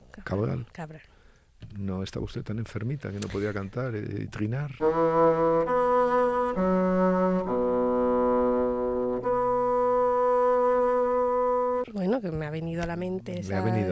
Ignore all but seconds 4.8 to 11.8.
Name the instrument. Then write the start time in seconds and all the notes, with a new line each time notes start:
bassoon
4.80 E3
5.65 B3
6.55 F#3
7.45 B2
9.22 B3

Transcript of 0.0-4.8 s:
Cabral. Cabral. ¿no estaba usted tan enfermita que no podía cantar y trinar?